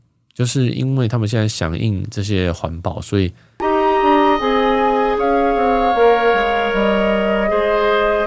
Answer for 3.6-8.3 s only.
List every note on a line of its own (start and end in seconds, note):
3.60 4.00 D#4
3.60 4.38 G4
3.60 5.16 D#5
3.60 4.38 A#5
4.02 4.39 D4
4.38 5.16 C4
4.38 5.94 G#4
4.38 5.17 G#5
5.16 5.55 C#4
5.16 7.50 C#5
5.16 6.72 F5
5.55 5.94 C4
5.94 6.33 A#3
5.94 7.47 A#4
6.33 6.72 G#3
6.72 7.50 G3
6.72 8.27 D#5
7.47 8.27 G#3
7.47 8.25 G#4
7.47 8.27 C5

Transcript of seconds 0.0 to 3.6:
就是因为他们现在响应这些环保，所以